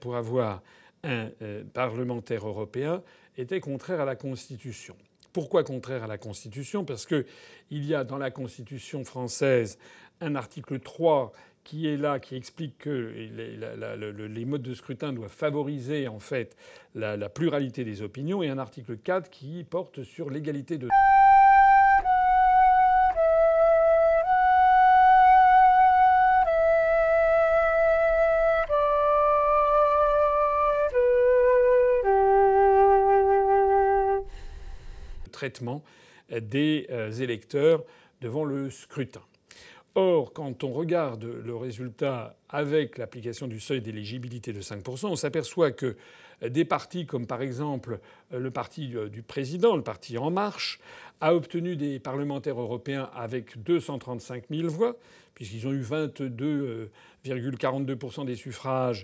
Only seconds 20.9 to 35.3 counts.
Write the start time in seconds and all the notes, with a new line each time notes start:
20.90 G5
22.02 F#5
23.14 E5
24.22 F#5
26.44 E5
28.68 D5
30.92 B4
32.03 G4